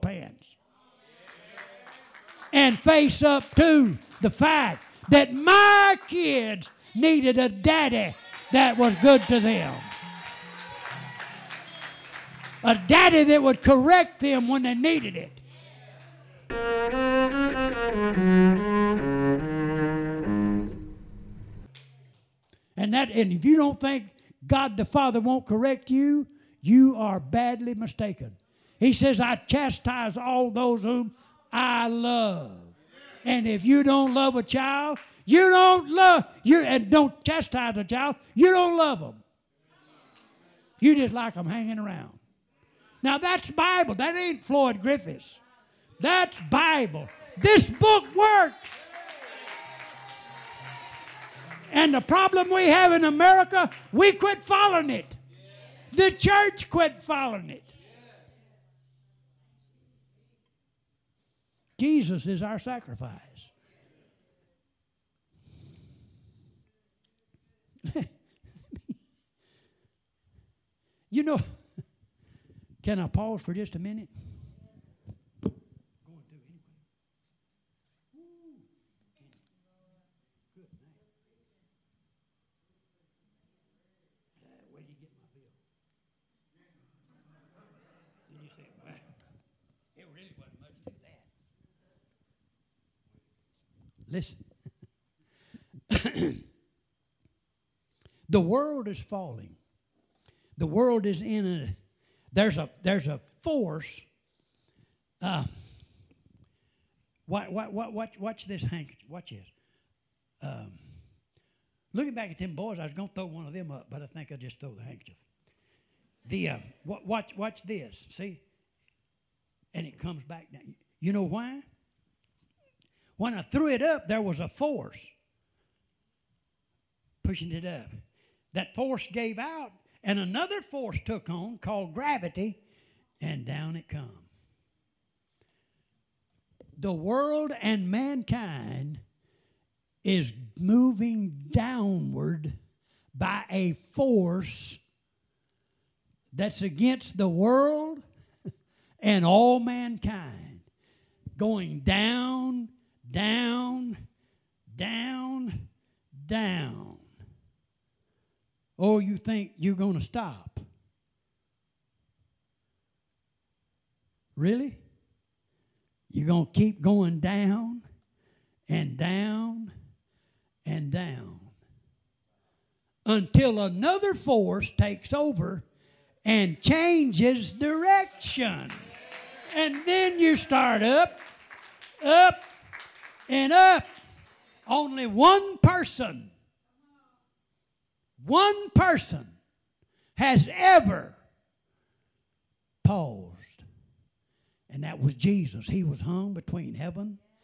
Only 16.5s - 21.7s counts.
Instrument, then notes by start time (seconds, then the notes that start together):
cello
16.50 A#3
16.91 C4
17.31 C#4
17.53 C4
17.72 A#3
17.93 G#3
18.15 F#3
18.56 G#3
18.99 C#3
19.39 D#3
20.24 G#2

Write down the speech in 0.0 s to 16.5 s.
pants and face up to the fact that my kids needed a daddy that was good to them. A daddy that would correct them when they needed it.